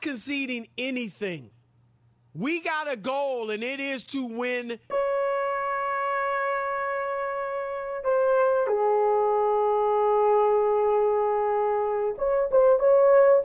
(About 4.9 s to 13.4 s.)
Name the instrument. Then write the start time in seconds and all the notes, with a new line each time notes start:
horn
4.90 C#5
8.03 C5
8.67 G#4
12.18 C#5
12.51 C5
12.79 C#5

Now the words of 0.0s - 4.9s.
conceding anything. We got a goal, and it is to win